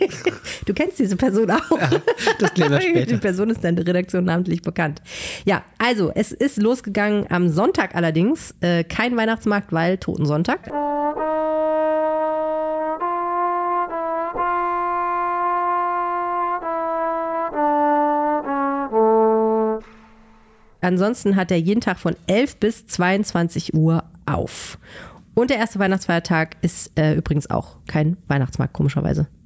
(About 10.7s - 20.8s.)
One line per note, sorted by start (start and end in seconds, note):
10.70 11.15 D4
11.18 12.99 D#4
13.00 13.89 F4
13.89 14.35 E4
14.37 16.61 F4
16.61 17.52 E4
17.52 18.43 D4
18.44 18.89 C#4
18.89 19.80 A3